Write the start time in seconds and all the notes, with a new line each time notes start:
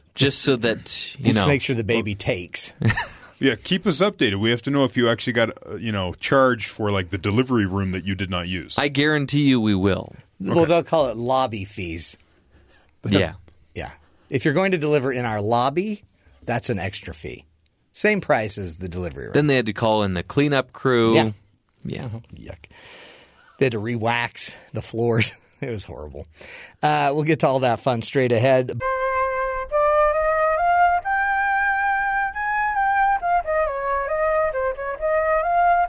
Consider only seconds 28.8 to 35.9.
28.80 C5
29.70 D5
30.12 D#5
30.56 F5
31.04 G5
32.33 G#5
32.74 G5
33.21 F5
33.44 D#5
33.66 C#5
34.07 D#5
34.52 C5
34.75 C#5
34.99 D#5
35.42 F5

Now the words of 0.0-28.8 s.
just, so that you Just know. to make sure the baby takes. Yeah, keep us updated. We have to know if you actually got, uh, you know, charged for like the delivery room that you did not use. I guarantee you, we will. Well, they'll call it lobby fees. yeah. Yeah. If you're going to deliver in our lobby, that's an extra fee. Same price as the delivery room. Then they had to call in the cleanup crew. Yeah. Yeah. Yuck. They had to re-wax the floors. It was horrible. Uh, we'll get to all that fun straight ahead.